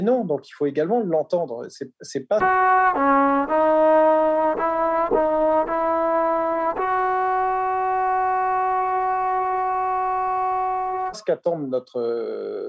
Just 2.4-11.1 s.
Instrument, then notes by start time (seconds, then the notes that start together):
trombone
2.40 F#4
2.95 C#4
3.48 D#4
4.57 E4
5.13 D#4
5.66 E4
6.77 F#4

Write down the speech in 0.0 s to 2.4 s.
non. Donc, il faut également l'entendre. C'est n'est pas